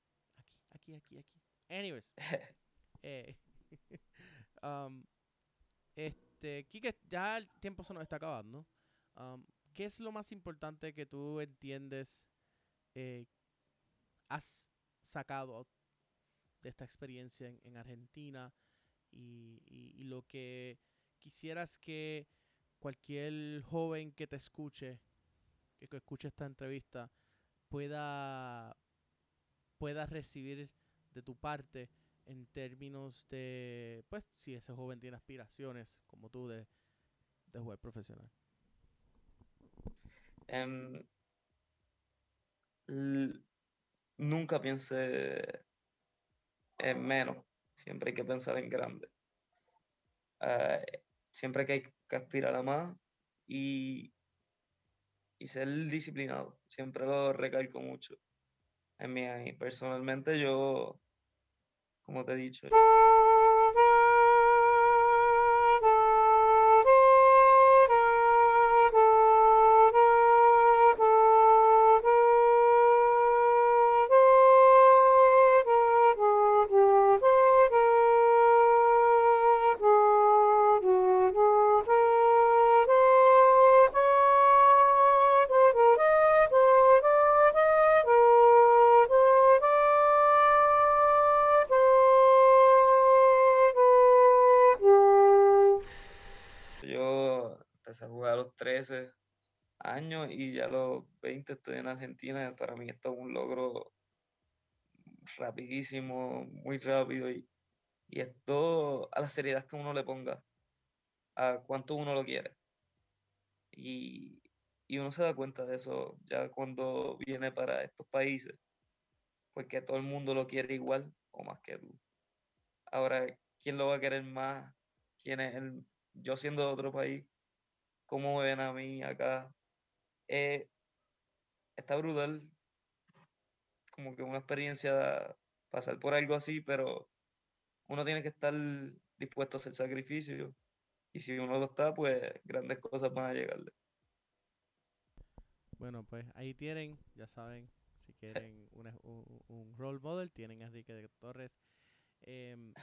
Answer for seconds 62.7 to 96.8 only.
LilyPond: \new Staff \with { instrumentName = "saxophone" } { \time 4/4 \tempo 4 = 58 a'4 ais'2 a'4 | c''4 ais'4 a'4 ais'4 | a'4 ais'2 c''4~ | c''8 ais'8 gis'8 g'8 c''8 ais'4.~ |
ais'8 gis'4 fis'8 gis'8 ais'4 c''8~ | c''8 cis''4. c''16 ais'16 dis''8 c''8 d''8 | dis''8 ais'4 c''8 d''2 | c''2 b'4 g'4 | }